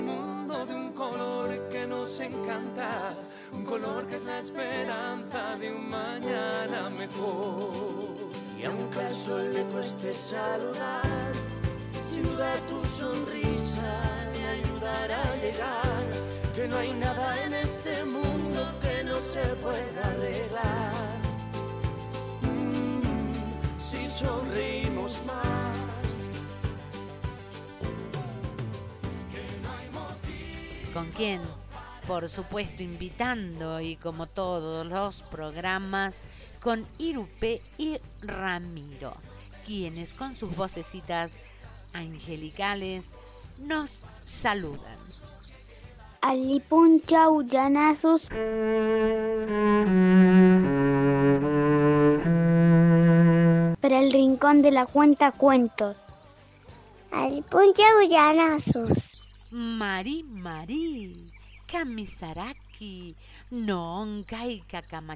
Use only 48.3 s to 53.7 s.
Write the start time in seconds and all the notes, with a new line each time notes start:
48.33 A3
49.47 G#3
49.86 F#3
50.63 C#3
51.41 D3
52.24 E3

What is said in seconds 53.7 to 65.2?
para el rincón de la cuenta cuentos. Alipun chau llanazos. Mari Mari, Kamisaraki, Nonka y